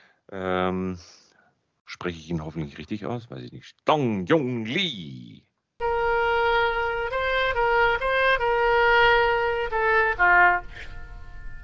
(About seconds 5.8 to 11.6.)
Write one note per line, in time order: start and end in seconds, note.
5.80 7.11 A#4
7.11 7.54 C5
7.54 7.98 A#4
8.00 8.39 C5
8.39 9.70 A#4
9.71 10.15 A4
10.18 10.62 F4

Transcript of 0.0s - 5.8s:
Ähm, spreche ich ihn hoffentlich richtig aus? Weiß ich nicht. Dong Jung Lee